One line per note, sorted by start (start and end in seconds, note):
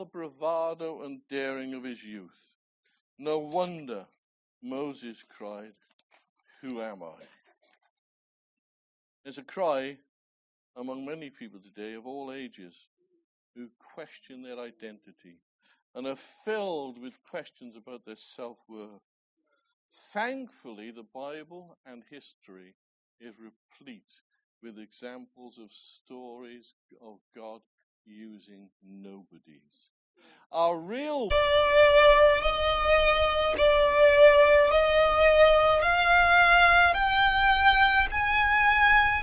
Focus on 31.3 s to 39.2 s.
31.30 32.41 D5
32.41 33.54 D#5
33.57 34.71 D5
34.71 35.81 D#5
35.81 36.93 F5
36.93 38.07 G5
38.11 39.22 G#5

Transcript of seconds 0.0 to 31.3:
the bravado and daring of his youth. No wonder Moses cried, Who am I? There's a cry among many people today of all ages who question their identity and are filled with questions about their self worth. Thankfully, the Bible and history is replete with examples of stories of God using nobodies. Our real